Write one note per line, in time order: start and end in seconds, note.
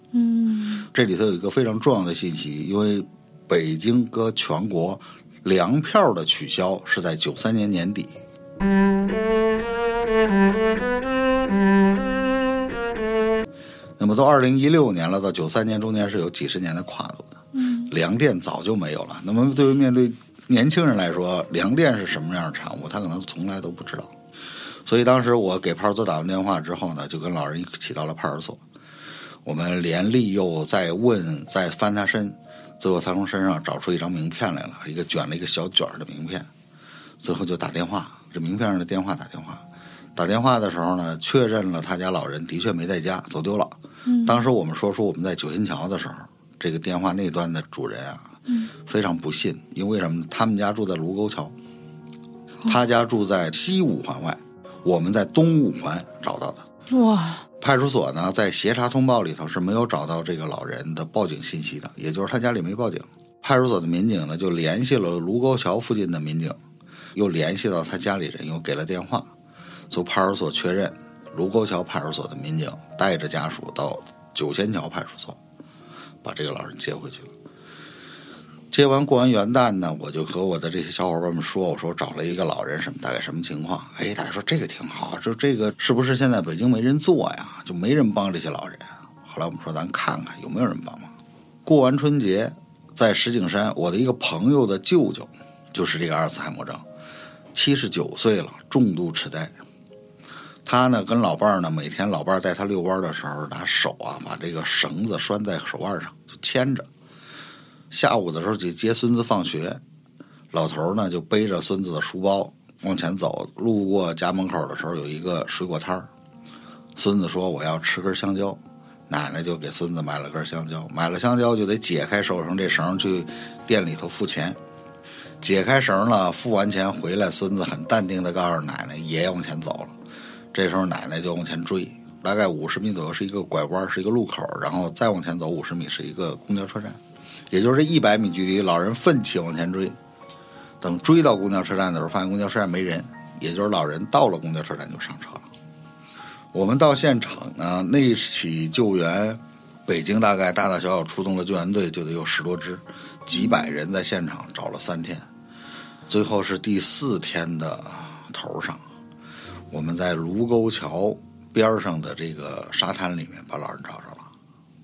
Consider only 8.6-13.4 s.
8.60 9.08 G3
9.11 9.59 A3
9.59 10.07 A#3
10.07 10.28 A3
10.28 10.53 G3
10.53 10.77 A3
10.78 11.02 B3
11.02 11.48 C4
11.48 11.96 G3
11.96 12.69 C4
12.71 12.95 A#3
12.96 13.45 A3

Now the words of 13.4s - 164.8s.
那么都二零一六年了，到九三年中间是有几十年的跨度的。嗯，粮店早就没有了。那么对于面对年轻人来说，粮店是什么样的产物，他可能从来都不知道。所以当时我给派出所打完电话之后呢，就跟老人一起到了派出所。我们连利诱再问再翻他身，最后他从身上找出一张名片来了，一个卷了一个小卷的名片。最后就打电话，这名片上的电话打电话。打电话的时候呢，确认了他家老人的确没在家，走丢了。当时我们说出我们在九仙桥的时候，这个电话那端的主人啊，非常不信，因为什么？他们家住在卢沟桥，他家住在西五环外，我们在东五环找到的。哇！派出所呢，在协查通报里头是没有找到这个老人的报警信息的，也就是他家里没报警。派出所的民警呢，就联系了卢沟桥附近的民警，又联系到他家里人，又给了电话。从派出所确认，卢沟桥派出所的民警带着家属到九仙桥派出所，把这个老人接回去了。接完过完元旦呢，我就和我的这些小伙伴们说：“我说找了一个老人，什么大概什么情况？”哎，大家说这个挺好，说这个是不是现在北京没人做呀？就没人帮这些老人。后来我们说，咱看看有没有人帮忙。过完春节，在石景山，我的一个朋友的舅舅就是这个阿尔茨海默症，七十九岁了，重度痴呆。他呢，跟老伴儿呢，每天老伴儿带他遛弯的时候，拿手啊把这个绳子拴在手腕上，就牵着。下午的时候去接孙子放学，老头儿呢就背着孙子的书包往前走，路过家门口的时候，有一个水果摊儿。孙子说：“我要吃根香蕉。”奶奶就给孙子买了根香蕉。买了香蕉就得解开手上这绳去店里头付钱。解开绳了，付完钱回来，孙子很淡定的告诉奶奶，爷爷往前走。这时候奶奶就往前追，大概五十米左右是一个拐弯，是一个路口，然后再往前走五十米是一个公交车站，也就是一百米距离，老人奋起往前追。等追到公交车站的时候，发现公交车站没人，也就是老人到了公交车站就上车了。我们到现场呢，那起救援，北京大概大大小小出动了救援队就得有十多支，几百人在现场找了三天。最后是第四天的头上，我们在卢沟桥边上的这个沙滩里面把老人找着了。